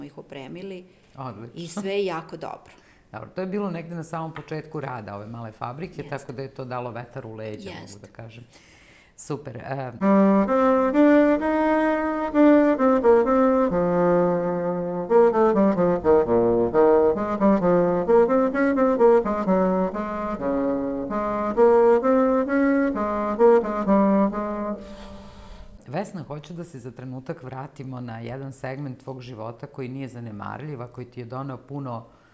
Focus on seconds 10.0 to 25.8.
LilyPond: \new Staff \with { instrumentName = "bassoon" } { \time 4/4 \tempo 4 = 130 g4 c'4 d'4 dis'4~ | dis'4 d'4 c'8 ais8 c'4 | f2. ais8 a8 | g8 f8 dis8 ais,4 dis4 gis8 |
g8 f4 ais8 c'8 cis'8 c'8 ais8 | gis8 fis4 gis4 cis4. | gis4 ais4 c'4 cis'4 | gis4 ais8 gis8 g4 gis4 | }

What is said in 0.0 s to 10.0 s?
ih opremili Odlično. i sve je jako dobro. Dobro, to je bilo negde na samom početku rada ove male fabrike, Jest. tako da je to dalo vetar u leđa, Jest. mogu da kažem. Super. E,